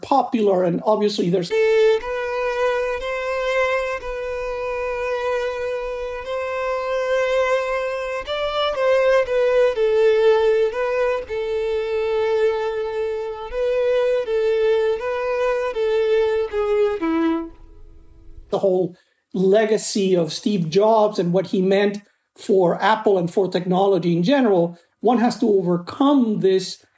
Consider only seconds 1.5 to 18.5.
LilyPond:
\new Staff \with { instrumentName = "violin" } { \time 4/4 \tempo 4 = 120 a'4 b'2 c''4~ | c''4 b'2.~ | b'4. c''2~ c''8~ | c''4. d''4 c''4 b'8~ |
b'8 a'2 b'4 a'8~ | a'1 | b'4. a'4. b'4~ | b'8 a'4. gis'4 e'4 | }